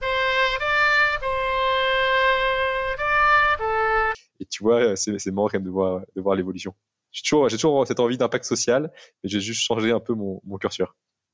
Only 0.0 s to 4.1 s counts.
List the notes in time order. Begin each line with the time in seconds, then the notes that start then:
0.01 C5
0.59 D5
1.21 C5
2.97 D5
3.59 A4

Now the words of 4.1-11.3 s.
Et tu vois, c'est, c'est marrant quand même de voir, de voir l'évolution. J'ai toujours, j'ai toujours cette envie d'impact social, mais j'ai juste changé un peu mon, mon curseur.